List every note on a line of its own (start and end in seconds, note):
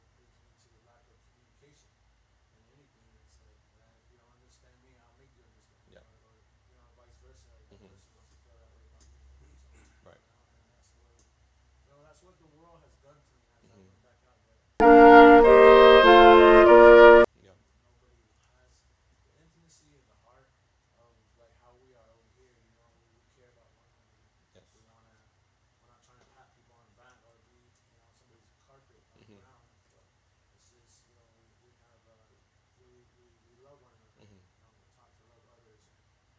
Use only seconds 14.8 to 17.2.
14.80 16.02 A#3
14.80 15.42 D4
14.80 15.41 A#4
14.80 15.41 F5
15.43 16.02 G4
15.43 16.66 C5
15.43 16.04 D#5
16.02 16.63 A3
16.02 17.25 F4
16.02 16.35 F5
16.36 16.65 D#5
16.65 17.25 A#3
16.65 17.25 A#4
16.65 17.25 D5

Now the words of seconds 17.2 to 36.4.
Yeah. Nobody has the intimacy in the heart like how we are over here. You know, we, we care about one another. Yes. We wanna, we're not trying to pat people on the back or be, you know, somebody's carpet on Mhm. the ground. But it's just, you know, we, we have, uh, we, we, we love one another. Mhm. You know, we're taught to love others, and,